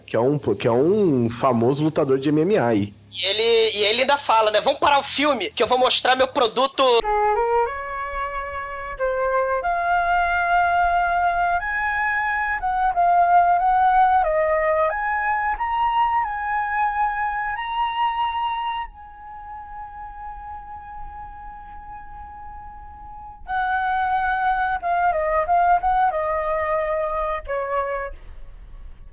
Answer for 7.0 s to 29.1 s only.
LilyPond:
\new Staff \with { instrumentName = "flute" } { \time 4/4 \tempo 4 = 91 gis'8 ais'8 cis''2 c''4 | f''2. gis''4~ | gis''8 fis''8 f''4 fis''4 dis''4 | gis''4 ais''4 gis''2 |
ais''2 gis''2~ | gis''1~ | gis''4 fis''2 f''8 dis''8 | f''8 fis''8 dis''2 cis''4 | }